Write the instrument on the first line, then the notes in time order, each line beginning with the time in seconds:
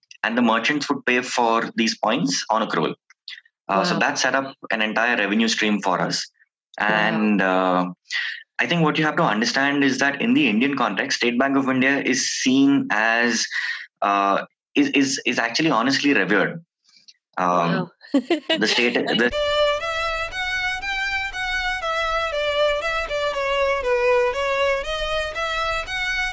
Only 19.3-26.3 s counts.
violin
19.31 D5
19.80 E5
20.31 F#5
20.81 G5
21.33 F#5
21.81 E5
22.32 D5
22.81 E5
23.09 D5
23.33 C#5
23.82 B4
24.33 C#5
24.83 D#5
25.34 E5
25.86 F#5